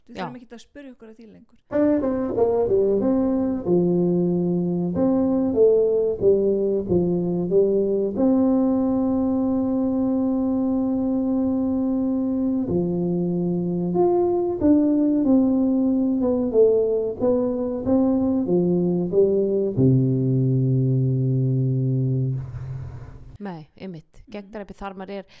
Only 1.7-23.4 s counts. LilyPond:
\new Staff \with { instrumentName = "tuba" } { \time 4/4 \tempo 4 = 93 d'8 c'8 ais8 g8 c'4 f4~ | f4 c'4 a4 g4 | f4 g4 c'2~ | c'1~ |
c'4 f2 f'4 | d'4 c'4. b8 a4 | b4 c'4 f4 g4 | c1 | }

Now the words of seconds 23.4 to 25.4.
Nei, einmitt, Mhm. gegndræpi þarmar er